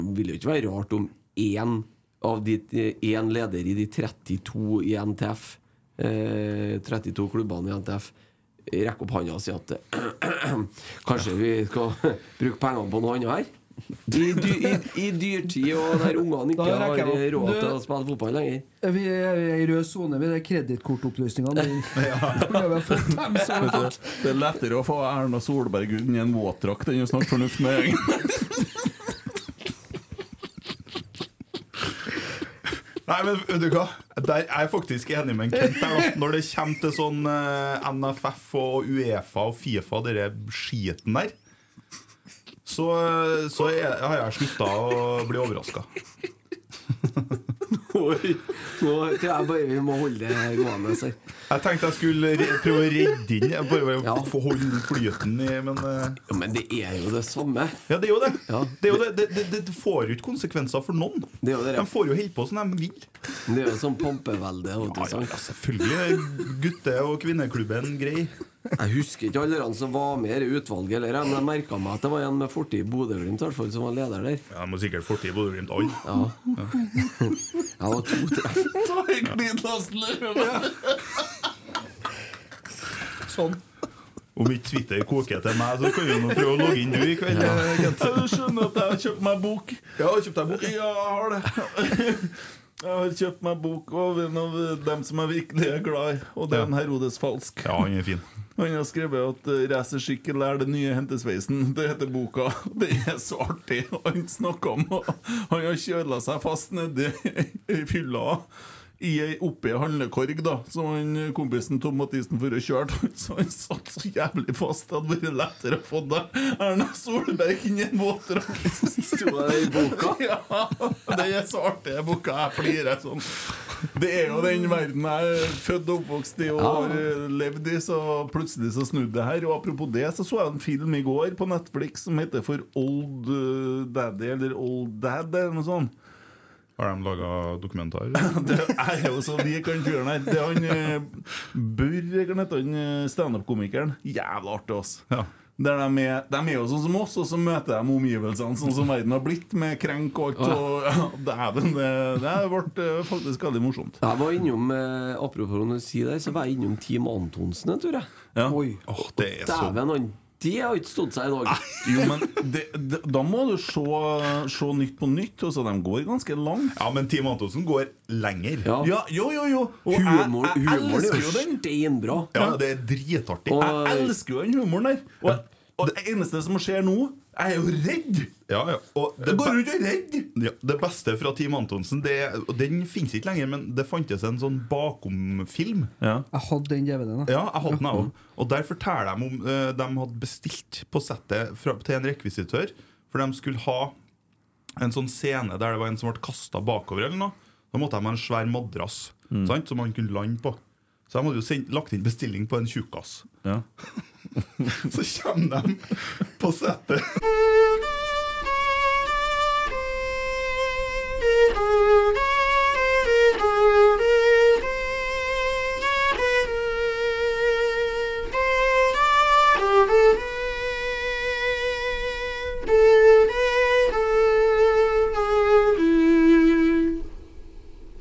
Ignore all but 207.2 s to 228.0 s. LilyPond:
\new Staff \with { instrumentName = "viola" } { \time 4/4 \tempo 4 = 97 a'4 d''4 cis''4 d''4 | c''2~ c''8 ais'8 gis'4 | cis''4 c''8 ais'8 gis'4 ais'4 | c''2 cis''8 b'8 ais'4~ |
ais'2 c''4 d''4 | g'8 a'8 b'2.~ | b'4 a'4 b'4 a'4~ | a'4 gis'4 e'2 | }